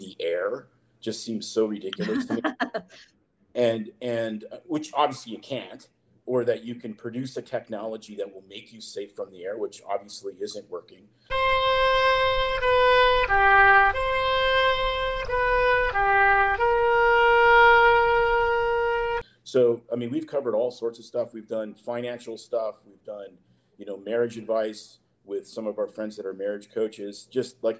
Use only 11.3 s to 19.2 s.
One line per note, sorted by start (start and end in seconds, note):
11.30 12.61 C5
12.61 13.27 B4
13.28 13.93 G4
13.93 15.25 C5
15.28 15.93 B4
15.93 16.58 G4
16.58 19.22 A#4